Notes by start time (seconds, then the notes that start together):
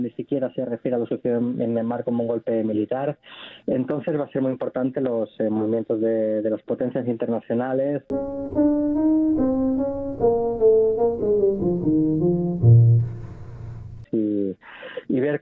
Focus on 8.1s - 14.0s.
8.10 C#4
8.55 D4
8.95 D#4
9.37 C4
9.77 C#4
10.20 A#3
10.58 A3
10.97 A#3
11.21 G#3
11.39 G3
11.60 F3
11.82 D#3
12.20 F3
12.61 A#2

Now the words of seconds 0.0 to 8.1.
ni siquiera se refiere a lo sucedido en Myanmar como un golpe militar. Entonces va a ser muy importante los eh, movimientos de, las potencias internacionales